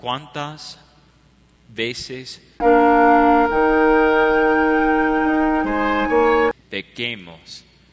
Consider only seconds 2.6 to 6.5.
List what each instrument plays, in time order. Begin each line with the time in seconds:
2.60 bassoon A#3, clarinet D4, oboe A#4, flute F5
3.49 bassoon D#3, clarinet D#4, flute G5
5.23 bassoon D#4
5.63 bassoon G#3, oboe C5, flute G#5
6.08 bassoon A#3, oboe C#5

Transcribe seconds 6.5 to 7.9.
pequemos